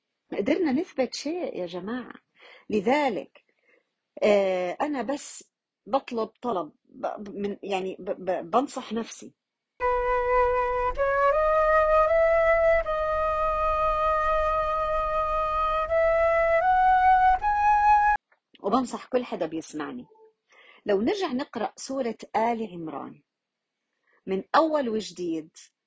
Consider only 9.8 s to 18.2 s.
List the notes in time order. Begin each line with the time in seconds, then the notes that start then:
9.80 B4
10.96 C#5
11.32 D#5
12.07 E5
12.84 D#5
15.88 E5
16.60 F#5
17.41 G#5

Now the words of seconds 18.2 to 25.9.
وبنصح كل حدا بيسمعني. لو نرجع نقرأ سورة آل عمران من أول وجديد